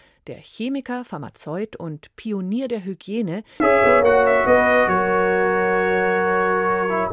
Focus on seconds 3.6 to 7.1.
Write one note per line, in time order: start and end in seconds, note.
3.60 3.82 C#4
3.60 4.04 G#4
3.60 4.46 C#5
3.60 4.03 E5
3.84 4.00 B3
4.00 4.43 A#3
4.00 6.89 F#4
4.00 4.25 F#5
4.26 4.47 E5
4.46 4.87 B3
4.46 4.88 B4
4.46 4.88 D#5
4.87 7.10 F#3
4.87 7.12 A#4
4.87 7.11 C#5
6.89 7.10 E4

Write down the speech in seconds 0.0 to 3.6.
Der Chemiker, Pharmazeut und Pionier der Hygiene